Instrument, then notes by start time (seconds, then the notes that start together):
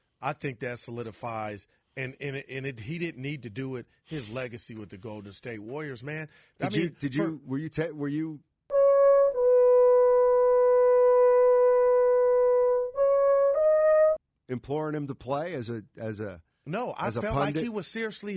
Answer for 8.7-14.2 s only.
horn
8.70 C#5
9.34 B4
12.94 C#5
13.54 D#5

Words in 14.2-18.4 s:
imploring him to play as a as a No, I felt like he was seriously